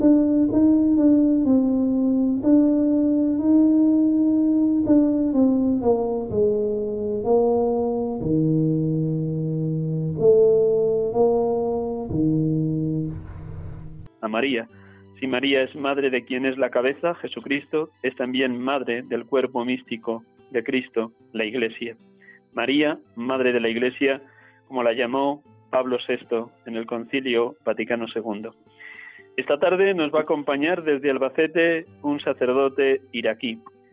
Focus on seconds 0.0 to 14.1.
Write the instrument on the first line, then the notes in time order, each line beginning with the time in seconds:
tuba
0.00 D4
0.51 D#4
0.96 D4
1.45 C4
2.43 D4
3.38 D#4
4.86 D4
5.33 C4
5.82 A#3
6.30 G#3
7.24 A#3
8.21 D#3
10.18 A3
11.12 A#3
12.10 D#3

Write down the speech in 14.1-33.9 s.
a María. Si María es madre de quien es la cabeza, Jesucristo, es también madre del cuerpo místico de Cristo, la Iglesia. María, madre de la Iglesia, como la llamó Pablo VI en el Concilio Vaticano II. Esta tarde nos va a acompañar desde Albacete un sacerdote iraquí.